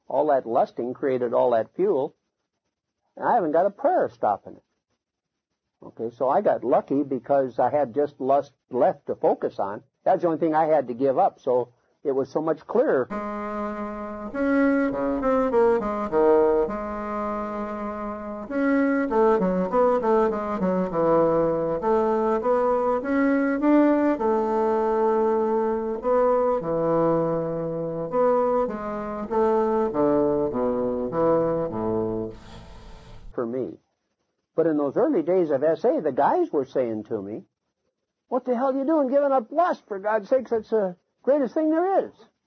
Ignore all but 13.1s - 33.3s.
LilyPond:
\new Staff \with { instrumentName = "bassoon" } { \time 4/4 \tempo 4 = 100 gis2 cis'4 cis8 c'8 | ais8 gis8 dis4 gis2~ | gis4 cis'4 a8 fis8 b8 a8 | gis8 fis8 e4. a4 b8~ |
b8 cis'4 d'4 a4.~ | a4. b4 e4.~ | e4 b4 gis4 a4 | d4 b,4 e4 a,4 | }